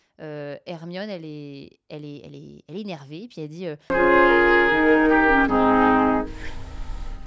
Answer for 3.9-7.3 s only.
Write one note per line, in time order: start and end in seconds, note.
3.90 4.71 C#3
3.90 4.70 F4
3.90 5.09 G#4
3.90 4.28 C5
4.28 5.45 A#4
4.70 5.47 D#3
4.70 5.27 D#4
5.09 5.48 G4
5.27 5.46 C#4
5.46 6.25 G#2
5.46 6.24 C4
5.46 6.26 D#4
5.46 6.26 G#4